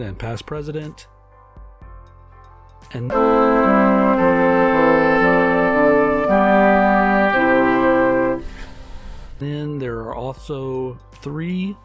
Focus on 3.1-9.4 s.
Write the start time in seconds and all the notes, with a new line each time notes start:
3.10 A3 C4 E4 C5
3.64 G3
4.17 F3 A4
4.71 E3
5.19 F3 D5
5.72 D3
6.24 G3 B3 G4
7.32 C3 E4 C5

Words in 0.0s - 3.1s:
and past president. And